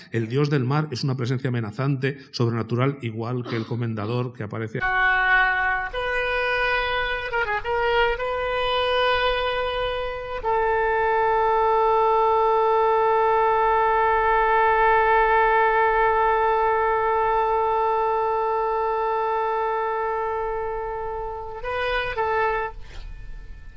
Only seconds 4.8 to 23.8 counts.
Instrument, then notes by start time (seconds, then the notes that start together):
oboe
4.80 F#4
5.93 B4
7.31 A#4
7.45 G#4
7.63 A#4
8.18 B4
10.43 A4
21.62 B4
22.16 A4